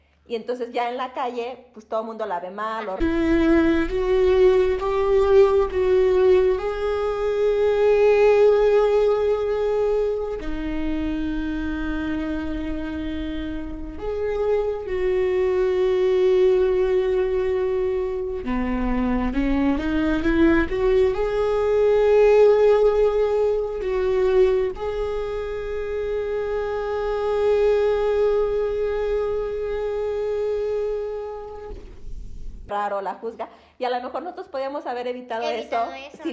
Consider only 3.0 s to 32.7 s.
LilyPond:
\new Staff \with { instrumentName = "viola" } { \time 4/4 \tempo 4 = 67 e'4 fis'4 g'4 fis'4 | gis'1~ | gis'16 dis'2.~ dis'8.~ | dis'16 gis'4 fis'2~ fis'8.~ |
fis'4~ fis'16 b4 cis'8 dis'8 e'8 fis'16~ | fis'16 gis'2. fis'8.~ | fis'16 gis'2.~ gis'8.~ | gis'1 | }